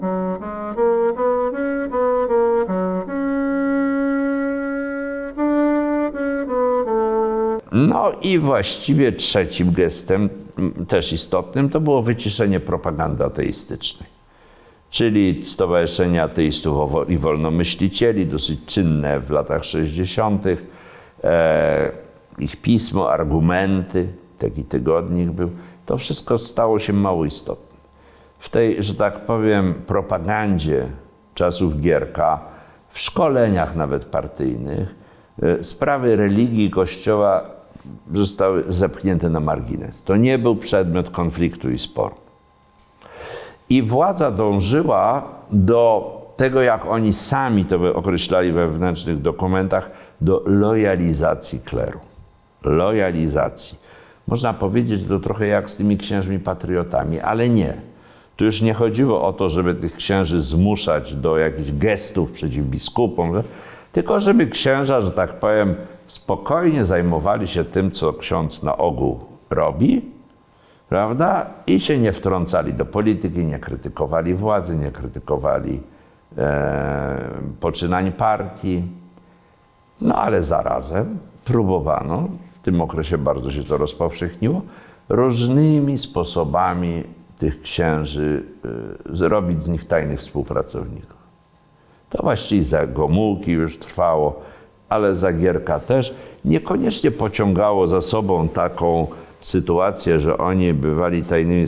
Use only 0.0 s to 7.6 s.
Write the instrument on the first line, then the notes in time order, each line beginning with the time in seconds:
bassoon
0.00 F#3
0.39 G#3
0.75 A#3
1.15 B3
1.51 C#4
1.90 B3
2.27 A#3
2.67 F#3
3.06 C#4
5.36 D4
6.12 C#4
6.46 B3
6.84 A3